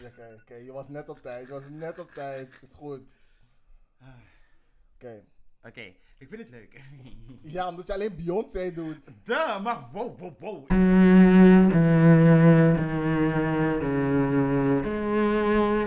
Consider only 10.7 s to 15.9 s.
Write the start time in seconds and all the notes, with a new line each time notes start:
10.70 F#3
11.73 E3
12.77 D#3
13.81 C#3
14.83 G#3